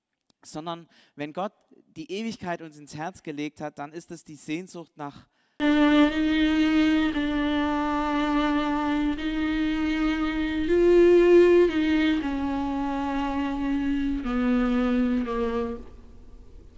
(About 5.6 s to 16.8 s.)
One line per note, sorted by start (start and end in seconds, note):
5.60 6.10 D4
6.10 7.12 D#4
7.13 9.17 D4
9.17 10.68 D#4
10.68 11.69 F4
11.69 12.20 D#4
12.21 14.24 C#4
14.24 15.25 B3
15.25 15.76 A#3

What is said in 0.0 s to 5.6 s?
sondern wenn Gott die Ewigkeit uns ins Herz gelegt hat, dann ist es die Sehnsucht nach,